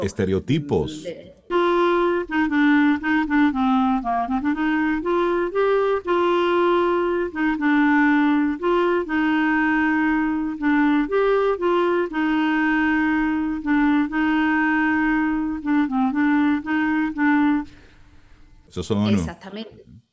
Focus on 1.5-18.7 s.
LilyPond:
\new Staff \with { instrumentName = "clarinet" } { \time 4/4 \tempo 4 = 119 f'4. dis'8 d'4 dis'8 d'8 | c'4 ais8 c'16 d'16 dis'4 f'4 | g'4 f'2~ f'8 dis'8 | d'2 f'4 dis'4~ |
dis'2 d'4 g'4 | f'4 dis'2. | d'4 dis'2. | d'8 c'8 d'4 dis'4 d'4 | }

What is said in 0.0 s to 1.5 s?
estereotipos.